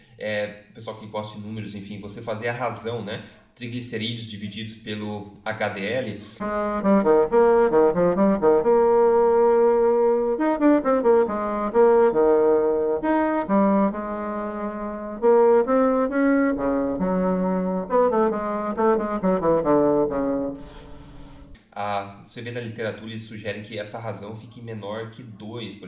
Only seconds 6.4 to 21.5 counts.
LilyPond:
\new Staff \with { instrumentName = "bassoon" } { \time 4/4 \tempo 4 = 136 gis4 g8 dis8 ais4 dis8 f8 | g8 dis8 ais2.~ | ais4 dis'8 d'8 c'8 ais8 gis4 | ais4 dis2 dis'4 |
g4 gis2. | ais4 c'4 cis'4 cis4 | fis2 b8 a8 gis4 | a8 gis8 fis8 e8 d4 cis4 | }